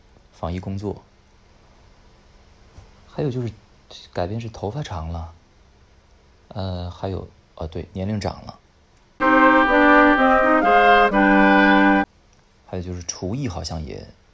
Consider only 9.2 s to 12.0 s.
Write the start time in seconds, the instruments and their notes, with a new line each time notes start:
9.20 bassoon C4, clarinet D#4, oboe G4, flute C5
9.66 bassoon B3, clarinet D4, flute D5
10.17 bassoon C4, clarinet C4, flute D#5
10.42 clarinet D#4
10.61 bassoon G#3, clarinet G#4, oboe C5, flute F5
11.10 bassoon G3, clarinet D4, oboe B4, flute G5